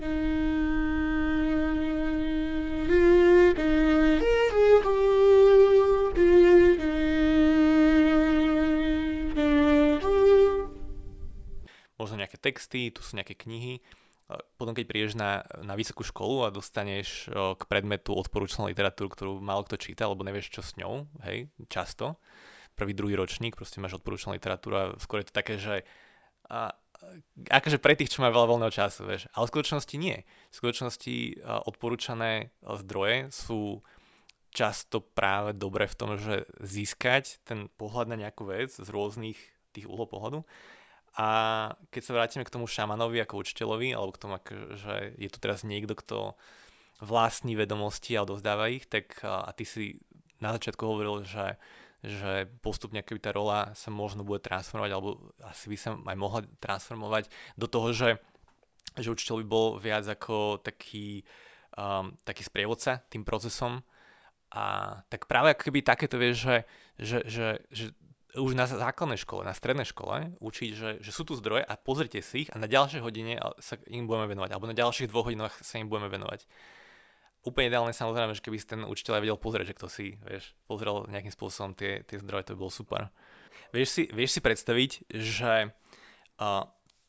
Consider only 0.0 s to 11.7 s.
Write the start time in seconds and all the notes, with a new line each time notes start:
0.00 D#4
2.89 F4
3.57 D#4
4.20 A#4
4.50 G#4
4.83 G4
6.16 F4
6.78 D#4
9.35 D4
10.01 G4